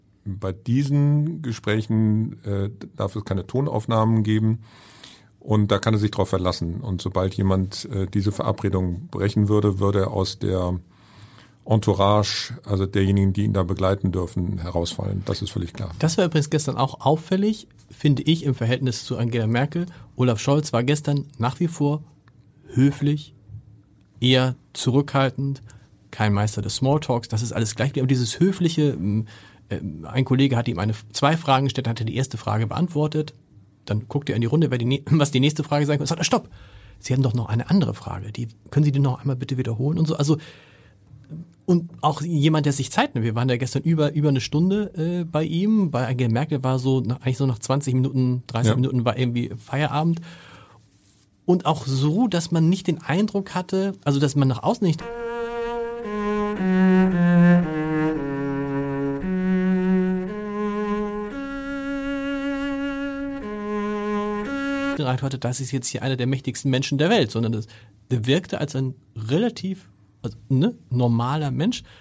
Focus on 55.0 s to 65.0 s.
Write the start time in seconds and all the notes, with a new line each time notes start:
55.00 A#3
56.03 G#3
56.58 F#3
57.11 F3
57.63 D#3
58.15 C#3
59.22 F#3
60.27 G#3
61.31 C#4
63.41 G#3
64.45 C#4